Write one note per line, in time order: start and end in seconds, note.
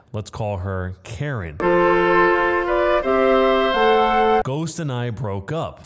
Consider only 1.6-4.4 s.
1.60 2.29 F3
1.60 3.01 F4
1.60 2.66 A4
1.60 2.67 C5
2.29 3.00 F4
2.66 3.01 B4
2.66 3.02 D5
3.02 3.73 C4
3.02 3.73 G4
3.02 4.42 C5
3.02 3.73 E5
3.73 4.42 A3
3.73 4.42 A4
3.73 4.42 F#5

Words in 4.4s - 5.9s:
Ghost and I broke up.